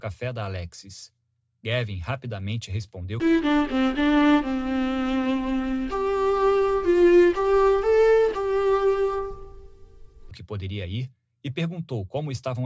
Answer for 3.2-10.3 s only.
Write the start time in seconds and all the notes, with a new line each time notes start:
3.20 E4
3.42 D4
3.70 C4
3.96 D4
4.42 C4
5.90 G4
6.84 F4
7.35 G4
7.83 A4
8.34 G4